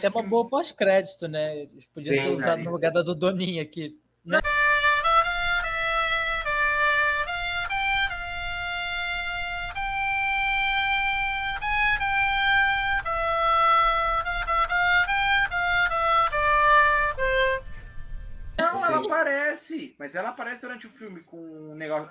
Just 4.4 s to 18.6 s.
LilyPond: \new Staff \with { instrumentName = "oboe" } { \time 4/4 \tempo 4 = 146 d''4. e''8 f''4 e''4~ | e''4 d''2 f''4 | g''4 f''2.~ | f''4 g''2.~ |
g''4. gis''4 g''4.~ | g''4 e''2. | f''8 e''8 f''4 g''4 f''4 | e''4 d''2 c''4 | }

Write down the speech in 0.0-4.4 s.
até uma que- boa pós-crédito, né? Podia Sim, ser usado daria. no lugar da Dodoninha aqui. Né?